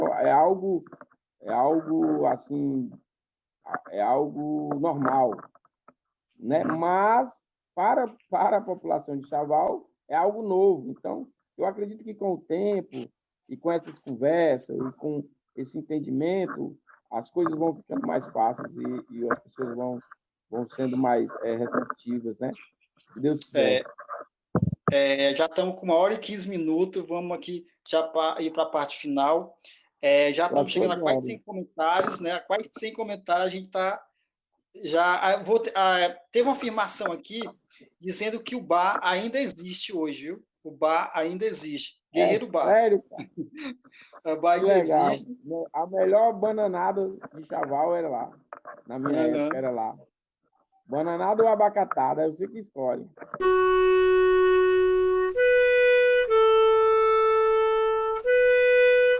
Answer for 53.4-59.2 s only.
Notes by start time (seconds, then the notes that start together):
53.40 F#4
55.34 B4
56.27 A4
58.23 B4